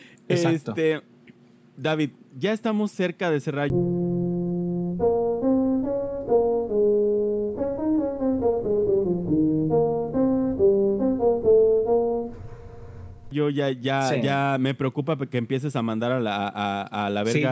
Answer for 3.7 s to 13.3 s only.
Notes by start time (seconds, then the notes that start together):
3.70 F3
4.99 A#3
5.41 C4
5.83 C#4
6.28 A#3
6.68 G#3
7.56 C#4
7.77 D#4
7.98 C#4
8.19 C4
8.41 A#3
8.63 G#3
8.87 G3
9.04 F3
9.27 D#3
9.69 A#3
10.13 C4
10.58 G3
10.98 C4
11.19 A#3
11.43 A3
11.85 A#3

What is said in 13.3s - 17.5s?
Yo ya, ya, ya me preocupa que empieces a mandar a la, a, la verga.